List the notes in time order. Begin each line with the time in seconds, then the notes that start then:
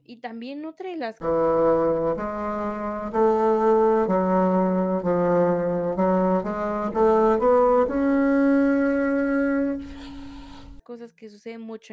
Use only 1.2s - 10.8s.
1.20 E3
2.16 G#3
3.12 A3
4.07 F#3
5.02 F3
5.96 F#3
6.43 G#3
6.93 A3
7.39 B3
7.87 C#4